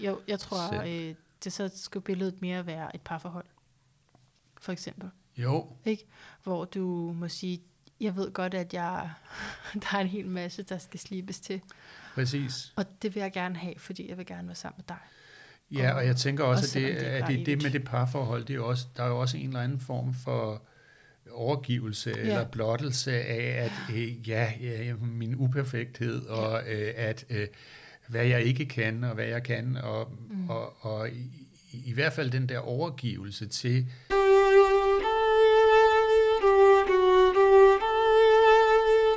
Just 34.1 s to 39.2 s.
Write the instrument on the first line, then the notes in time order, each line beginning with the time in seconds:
violin
34.10 G4
35.02 A4
36.41 G4
36.88 F#4
37.34 G4
37.80 A4